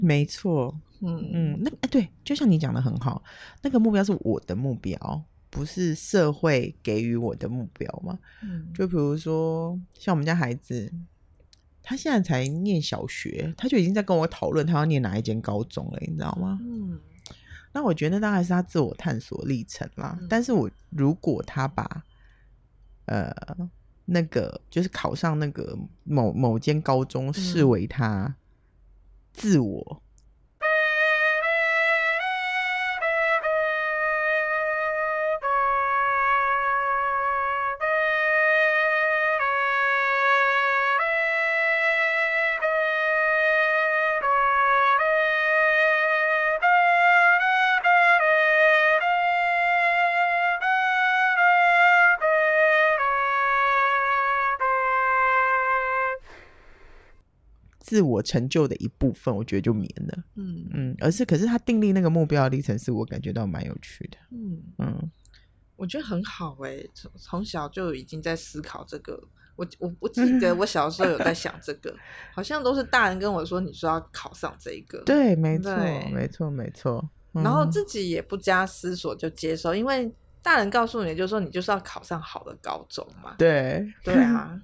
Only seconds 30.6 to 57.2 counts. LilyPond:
\new Staff \with { instrumentName = "trumpet" } { \time 4/4 \tempo 4 = 75 dis''4 e''4 fis''4 e''8 dis''8~ | dis''2 cis''2~ | cis''4 dis''2 cis''4~ | cis''4 e''2 dis''4~ |
dis''4 cis''4 dis''2 | f''4 fis''8 f''8 dis''4 f''4~ | f''4 fis''4 f''4 dis''4 | cis''2 c''2 | }